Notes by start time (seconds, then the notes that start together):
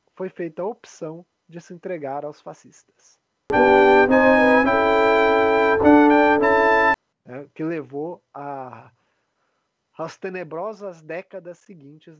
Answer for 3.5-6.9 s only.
3.50 B3 D4 G4 G5
4.07 C4 D#4 C5 G#5
4.38 B4
4.63 C#4 E4 G5
4.70 A4
5.82 D4 F#5
6.09 G5
6.38 C#4 E4 A5